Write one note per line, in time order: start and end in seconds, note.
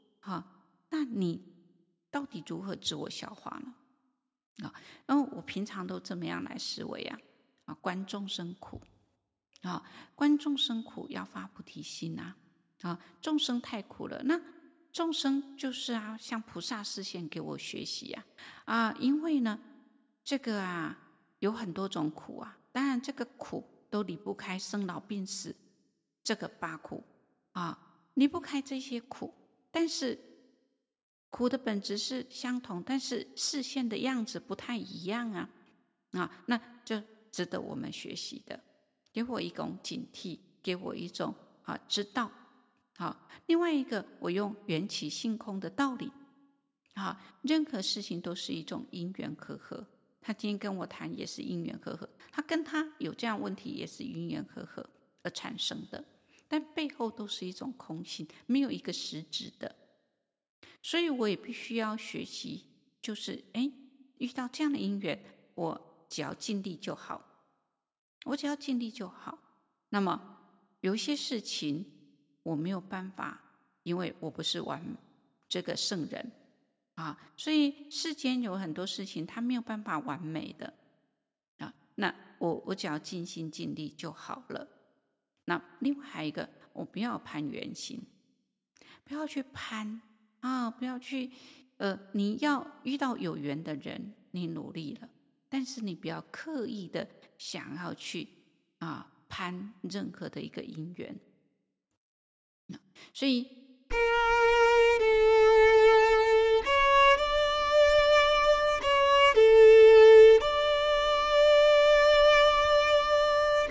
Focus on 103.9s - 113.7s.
103.91 104.99 A#4
104.99 106.63 A4
106.65 107.17 C#5
107.17 108.80 D5
108.82 109.34 C#5
109.34 110.41 A4
110.41 113.68 D5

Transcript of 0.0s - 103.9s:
哈，那你到底如何自我消化呢？”啊，然后我平常都这么样来思维啊，啊，观众生苦，啊，观众生苦要发菩提心呐，啊，众生太苦了，那众生就是啊，向菩萨示现给我学习呀，啊，因为呢，这个啊有很多种苦啊，当然这个苦都离不开生老病死。这个八苦啊，离不开这些苦，但是苦的本质是相同，但是视现的样子不太一样啊啊，那就值得我们学习的，给我一种警惕，给我一种啊知道啊。另外一个，我用缘起性空的道理啊，任何事情都是一种因缘和合。他今天跟我谈也是因缘和合，他跟他有这样问题也是因缘和合而产生的。但背后都是一种空性，没有一个实质的，所以我也必须要学习，就是哎，遇到这样的因缘，我只要尽力就好，我只要尽力就好。那么有一些事情我没有办法，因为我不是完这个圣人啊，所以世间有很多事情他没有办法完美的啊，那我我只要尽心尽力就好了。那另外还有一个，我不要攀缘心，不要去攀啊，不要去，呃，你要遇到有缘的人，你努力了，但是你不要刻意的想要去啊攀任何的一个因缘。所以